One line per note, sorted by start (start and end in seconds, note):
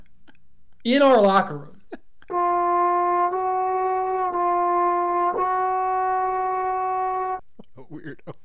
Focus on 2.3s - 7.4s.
2.30 3.31 F4
3.31 4.32 F#4
4.32 5.34 F4
5.36 7.39 F#4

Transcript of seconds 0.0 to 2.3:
in our locker room.